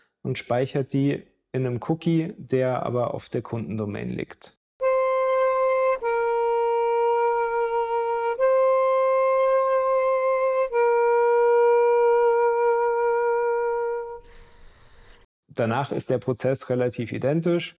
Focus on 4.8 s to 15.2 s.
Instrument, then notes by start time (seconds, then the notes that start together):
saxophone
4.80 C5
6.01 A#4
8.37 C5
10.70 A#4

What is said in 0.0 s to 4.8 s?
und speichert die in einem Cookie, der aber auf der Kundendomain liegt.